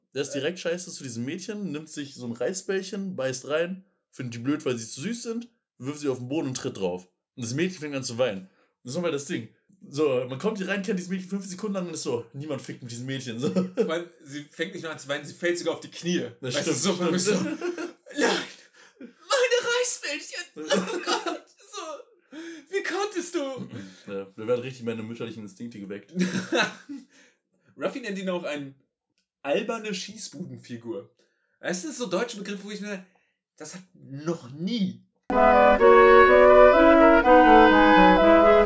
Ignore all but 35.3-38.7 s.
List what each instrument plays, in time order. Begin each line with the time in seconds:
35.30 bassoon G#3, clarinet B3, oboe B4, flute E5
35.53 flute D5
35.78 bassoon A#3, clarinet F#4, oboe C#5, flute C#5
36.25 bassoon B3, flute D5
36.48 oboe B4
36.72 bassoon C#4, clarinet E4, flute E5
37.00 oboe A#4
37.21 bassoon B3, clarinet D#4, oboe B4, flute F#5
37.44 bassoon A3
37.69 bassoon G#3, flute G#5
37.96 bassoon F#3
38.16 bassoon G#3, clarinet E4, flute E5
38.43 clarinet G#4